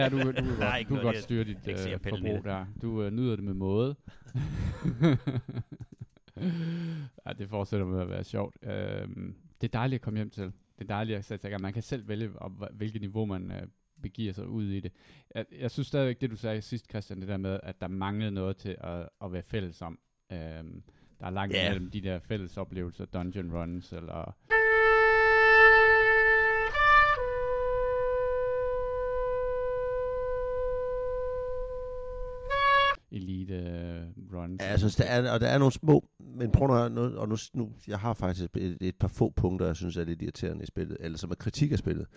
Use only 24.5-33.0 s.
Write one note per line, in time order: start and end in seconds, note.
24.50 26.70 A4
26.73 27.17 D5
27.17 32.49 B4
32.49 32.93 C#5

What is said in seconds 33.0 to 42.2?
elite øh, runs. Ja, jeg synes, der er, og der er nogle små, men prøv at- nu og nu, nu, jeg har faktisk et, et par få punkter, jeg synes er lidt irriterende i spillet, eller som er kritik af spillet.